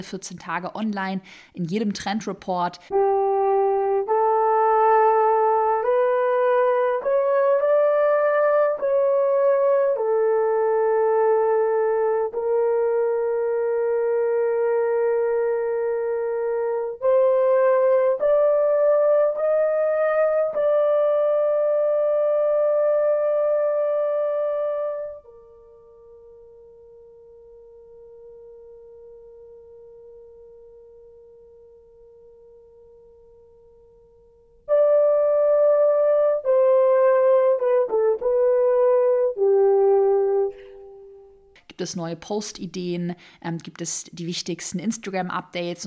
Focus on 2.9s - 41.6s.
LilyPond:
\new Staff \with { instrumentName = "horn" } { \time 4/4 \tempo 4 = 51 g'4 a'4. b'4 cis''8 | d''4 cis''4 a'2 | ais'1 | c''4 d''4 dis''4 d''4~ |
d''2. ais'4~ | ais'1~ | ais'2. d''4~ | d''8 c''4 b'16 a'16 b'4 g'4 | }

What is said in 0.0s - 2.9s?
14 Tage online. In jedem Trend Report